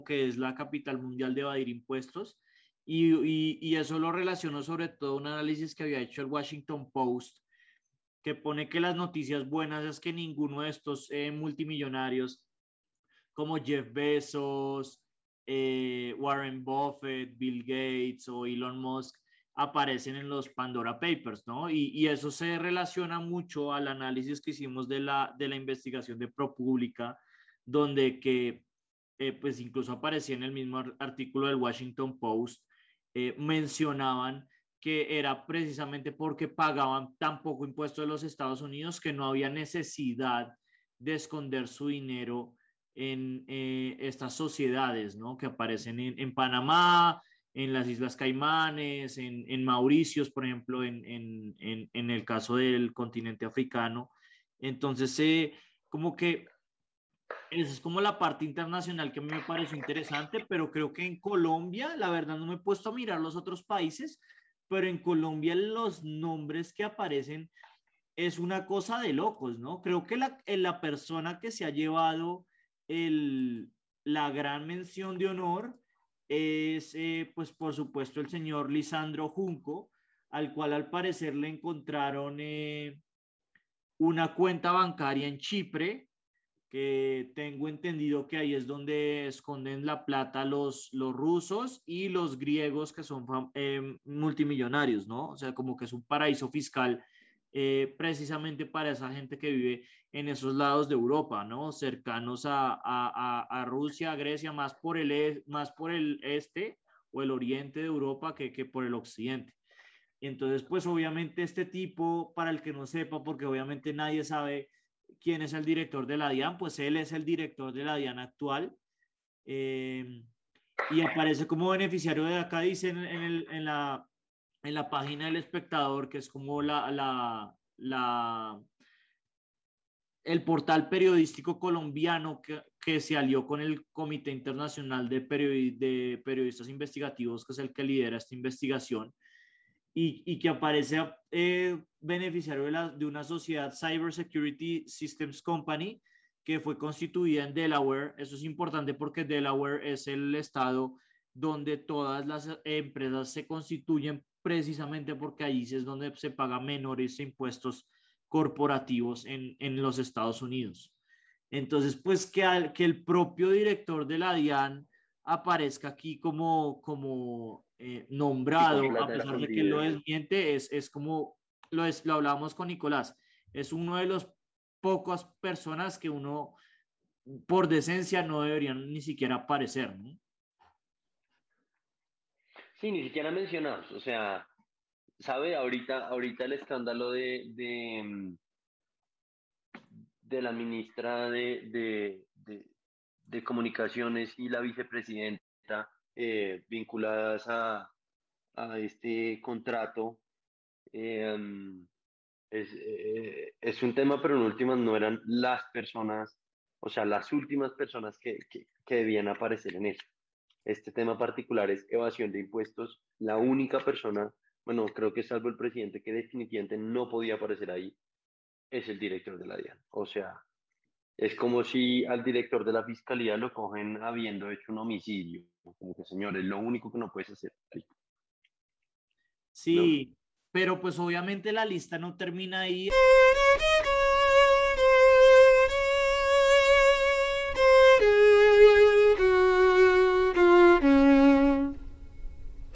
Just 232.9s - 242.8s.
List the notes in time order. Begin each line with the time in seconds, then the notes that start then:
232.90 C5
233.34 C#5
233.59 D#5
233.84 C#5
234.76 C5
235.68 C#5
237.55 C5
237.99 G#4
239.18 F#4
240.35 F4
240.81 C#4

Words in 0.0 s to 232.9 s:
que es la capital mundial de evadir impuestos, y, y, eso lo relacionó sobre todo un análisis que había hecho el Washington Post, que pone que las noticias buenas es que ninguno de estos eh, multimillonarios como Jeff Bezos, eh, Warren Buffett, Bill Gates o Elon Musk aparecen en los Pandora Papers, ¿no? Y, eso se relaciona mucho al análisis que hicimos de la, de la investigación de ProPublica, donde que, eh, pues incluso aparecía en el mismo ar- artículo del Washington Post, eh, mencionaban que era precisamente porque pagaban tan poco impuesto de los Estados Unidos que no había necesidad de esconder su dinero en eh, estas sociedades, ¿no? Que aparecen en, en Panamá, en las Islas Caimanes, en, en Mauricios, por ejemplo, en, en, en, el caso del continente africano. Entonces, eh, como que esa es como la parte internacional que a mí me pareció interesante, pero creo que en Colombia, la verdad no me he puesto a mirar los otros países, pero en Colombia los nombres que aparecen es una cosa de locos, ¿no? Creo que la, la persona que se ha llevado el, la gran mención de honor es, eh, pues por supuesto, el señor Lisandro Junco, al cual al parecer le encontraron eh, una cuenta bancaria en Chipre, que tengo entendido que ahí es donde esconden la plata los, los rusos y los griegos que son eh, multimillonarios, ¿no? O sea, como que es un paraíso fiscal eh, precisamente para esa gente que vive en esos lados de Europa, ¿no? Cercanos a, a, a Rusia, a Grecia, más por, el, e, más por el este o el oriente de Europa que, que por el occidente. Entonces, pues obviamente este tipo, para el que no sepa, porque obviamente nadie sabe quién es el director de la DIAN, pues él es el director de la DIAN actual. Eh, y aparece como beneficiario de acá, dice en, en, la, en la página del espectador, que es como la, la, la el portal periodístico colombiano que, que, se alió con el Comité Internacional de, de Periodistas Investigativos, que es el que lidera esta investigación y, que aparece eh, beneficiario de, la, de una sociedad Cyber Security Systems Company que fue constituida en Delaware. Eso es importante porque Delaware es el estado donde todas las empresas se constituyen precisamente porque allí es donde se pagan menores impuestos corporativos en, en los Estados Unidos. Entonces, pues que, al, que el propio director de la DIAN aparezca aquí como, como eh, nombrado, a pesar de que lo desmiente, es, es como lo, es, lo hablábamos con Nicolás, es uno de los pocas personas que uno por decencia no deberían ni siquiera aparecer, ¿no? Sí, ni siquiera mencionados, o sea, sabe, ahorita, ahorita el escándalo de, de, de la ministra de, de, de, comunicaciones y la vicepresidenta eh, vinculadas a, a, este contrato. Eh, es, eh, es, un tema, pero en últimas no eran las personas, o sea, las últimas personas que, que, que debían aparecer en eso. Este tema particular es evasión de impuestos. La única persona, bueno, creo que salvo el presidente, que definitivamente no podía aparecer ahí, es el director de la DIAN. O sea, es como si al director de la fiscalía lo cogen habiendo hecho un homicidio. Como que, señores, lo único que no puedes hacer. Sí, pero pues obviamente la lista no termina ahí.